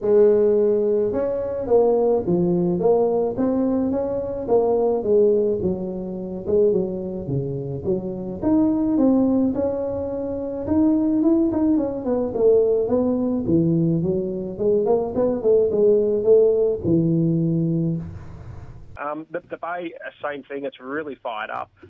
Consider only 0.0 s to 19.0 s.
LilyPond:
\new Staff \with { instrumentName = "tuba" } { \time 4/4 \tempo 4 = 107 gis2 cis'4 ais4 | f4 ais4 c'4 cis'4 | ais4 gis4 fis4. gis8 | fis4 cis4 fis4 dis'4 |
c'4 cis'2 dis'4 | e'8 dis'8 cis'8 b8 a4 b4 | e4 fis4 gis8 ais8 b8 a8 | gis4 a4 e2 | }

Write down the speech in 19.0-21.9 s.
Um, the, the bay, uh, same thing. It's really fired up.